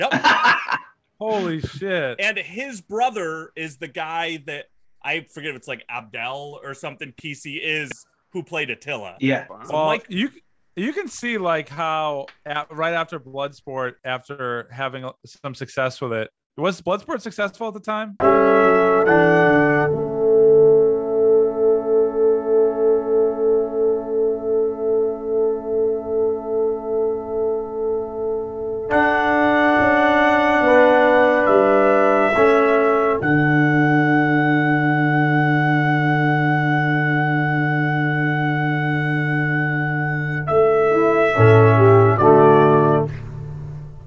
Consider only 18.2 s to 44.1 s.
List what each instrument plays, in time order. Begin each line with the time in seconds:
18.20 tuba G3, trombone C#4, horn A4, trumpet E5
18.63 tuba F#3
19.05 tuba E3, trombone D4, trumpet F#5
19.47 tuba D3
19.89 tuba A3, trombone C#4, trumpet E5
28.89 trombone D4, tuba D4, trumpet F#5
29.79 tuba C#4
30.60 tuba B3, horn B4
31.46 tuba G3, trumpet E5
32.33 tuba A3, trombone C#4, horn A4
33.19 tuba D3, trombone D4, trumpet F#5
40.46 tuba A3, trumpet E5
40.91 horn E4
41.34 tuba A2, trombone C#4, horn A4
41.77 horn G4
42.17 tuba D3, trombone A3, horn F#4, trumpet D5